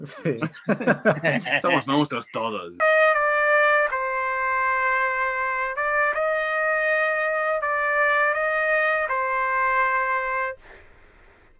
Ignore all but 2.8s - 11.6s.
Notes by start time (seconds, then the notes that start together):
2.80 D#5
3.14 D5
3.91 C5
5.76 D5
6.14 D#5
7.61 D5
8.33 D#5
9.08 C5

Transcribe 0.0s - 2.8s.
Sí. Somos monstruos todos.